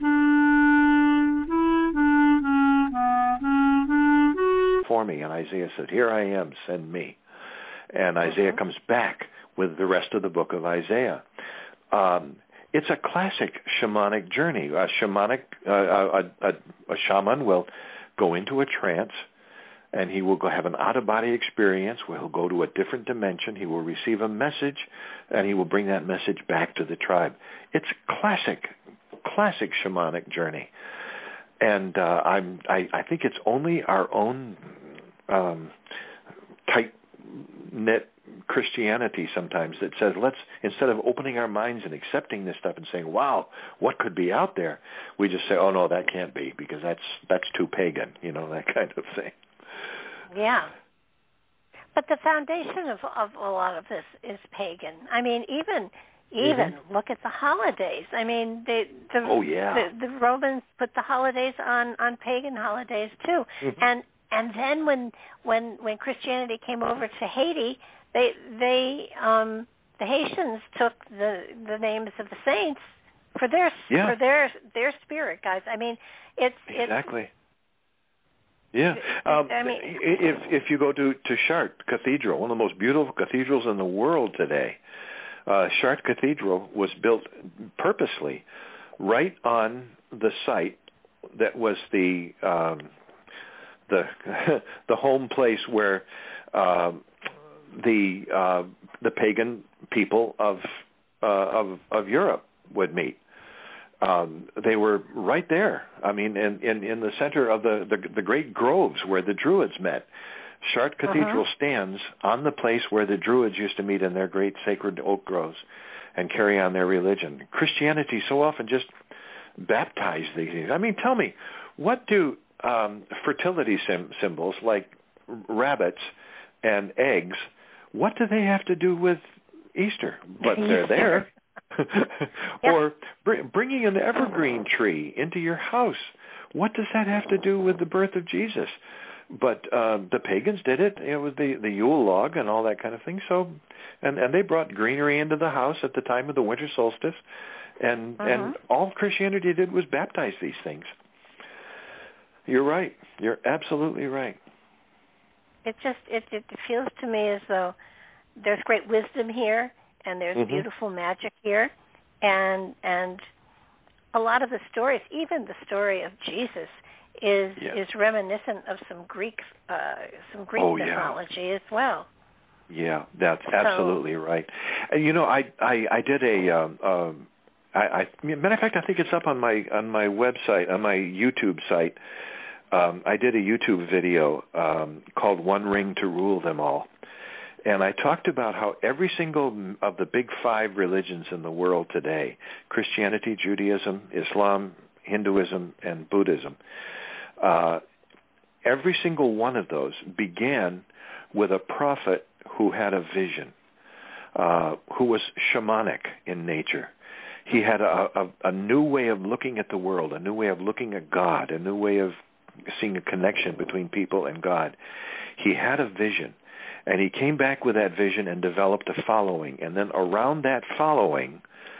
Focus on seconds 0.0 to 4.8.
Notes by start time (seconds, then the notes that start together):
0.00 D4
1.46 E4
1.92 D4
2.40 C#4
2.90 B3
3.39 C#4
3.86 D4
4.34 F#4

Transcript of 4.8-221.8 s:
for me?" And Isaiah said, "Here I am, send me." And Isaiah Mhm. comes back with the rest of the book of Isaiah. Um, it's a classic shamanic journey. A shamanic, uh, a, a, a shaman will go into a trance, and he will go have an out of body experience where he'll go to a different dimension. He will receive a message, and he will bring that message back to the tribe. It's classic, classic shamanic journey, and uh, I'm I, I think it's only our own um, tight knit Christianity sometimes that says let's instead of opening our minds and accepting this stuff and saying wow what could be out there? We just say oh no that can't be because that's that's too pagan you know that kind of thing. Yeah. But the foundation of of a lot of this is pagan. I mean even even mm-hmm. look at the holidays i mean they the oh yeah the, the romans put the holidays on on pagan holidays too mm-hmm. and and then when when when christianity came over to haiti they they um the Haitians took the the names of the saints for their yeah. for their their spirit guys. I mean, it's exactly. It's, yeah, um, I mean, if if you go to to Chartres Cathedral, one of the most beautiful cathedrals in the world today, uh, Chartres Cathedral was built purposely right on the site that was the um, the the home place where um, the uh, the pagan people of uh, of of Europe would meet. Um, they were right there. I mean, in, in in the center of the the, the great groves where the Druids met. Chartres uh-huh. Cathedral uh-huh. stands on the place where the Druids used to meet in their great sacred oak groves and carry on their religion. Christianity so often just baptized these things. I mean, tell me, what do um, fertility sim- symbols like rabbits and eggs what do they have to do with Easter? But they're there. or br- bringing an evergreen tree into your house. What does that have to do with the birth of Jesus? But uh, the pagans did it, know, with the the Yule log and all that kind of thing. So, and and they brought greenery into the house at the time of the winter solstice, and uh-huh. and all Christianity did was baptize these things. You're right. You're absolutely right it just it it feels to me as though there's great wisdom here and there's mm-hmm. beautiful magic here and and a lot of the stories even the story of Jesus is yeah. is reminiscent of some Greek uh some Greek oh, mythology yeah. as well. Yeah, that's so, absolutely right. And you know, I I I did a um um I, I matter of fact I think it's up on my on my website on my YouTube site um, I did a YouTube video um, called One Ring to Rule Them All. And I talked about how every single of the big five religions in the world today Christianity, Judaism, Islam, Hinduism, and Buddhism uh, every single one of those began with a prophet who had a vision, uh, who was shamanic in nature. He had a, a, a new way of looking at the world, a new way of looking at God, a new way of seeing a connection between people and God. He had a vision, and he came back with that vision and developed a following. And then around that following